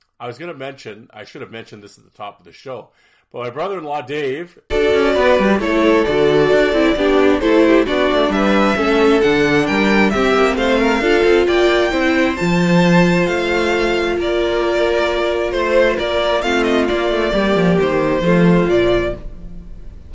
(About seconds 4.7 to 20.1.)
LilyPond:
<<
  \new Staff \with { instrumentName = "violin" } { \time 4/4 \tempo 4 = 133 d''2 cis''4 d''4~ | d''2 c''4 d''4 | e''2 fis''4 g''4 | e''4 f''2 g''4~ |
g''4 a''2 f''4~ | f''4 d''2. | c''4 d''4 f''8 dis''8 d''4~ | d''4 c''2 d''4 | }
  \new Staff \with { instrumentName = "violin" } { \time 4/4 a'4 b'4 a'2~ | a'4 g'4 a'8 g'8 fis'4 | b'4 a'2 ais'4 | g'4 c''8 ais'8 a'4 d''4 |
c''1~ | c''4 ais'2. | c''4 ais'4 f'2 | g'2 f'2 | }
  \new Staff \with { instrumentName = "viola" } { \time 4/4 fis'2 e'4 fis'4~ | fis'8 e'8 d'4 e'4 d'4~ | d'4 cis'4 d'2 | c'2 f'2 |
e'4 f'2.~ | f'1~ | f'2 c'4 ais4~ | ais2 a4 f4 | }
  \new Staff \with { instrumentName = "cello" } { \time 4/4 d'8 cis'8 b8 g8 a4 d4 | d'8 c'8 b4 a4 b8 a8 | g4 a4 d4 g4 | c'8 ais8 a4 d'8 c'8 ais4 |
c'4 f2 a4~ | a4 ais2. | a4 ais4 a4 ais8 a8 | g8 f8 dis4 f4 ais,4 | }
>>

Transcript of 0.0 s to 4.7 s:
I was going to mention. I should have mentioned this at the top of the show, but my brother-in-law Dave.